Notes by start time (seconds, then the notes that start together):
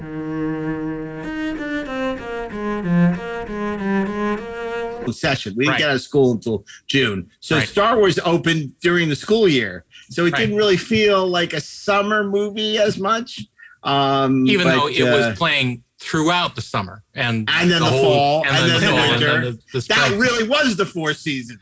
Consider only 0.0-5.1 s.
0.00 D#3
1.23 D#4
1.58 D4
1.86 C4
2.18 A#3
2.51 G#3
2.83 F3
3.15 A#3
3.47 G#3
3.79 G3
4.06 G#3
4.38 A#3